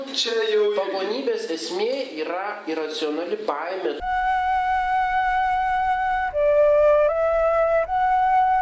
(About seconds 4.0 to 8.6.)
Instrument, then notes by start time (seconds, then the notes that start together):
flute
4.00 F#5
6.32 D5
7.08 E5
7.85 F#5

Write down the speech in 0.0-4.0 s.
čia jau... Pagonybės esmė yra iracionali baimė